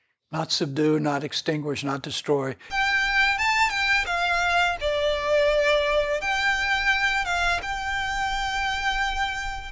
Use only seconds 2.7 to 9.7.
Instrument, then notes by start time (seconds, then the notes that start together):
violin
2.70 G5
3.38 A5
3.69 G5
4.06 F5
4.80 D5
6.20 G5
7.25 F5
7.62 G5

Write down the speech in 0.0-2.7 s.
not subdue, not extinguish, not destroy.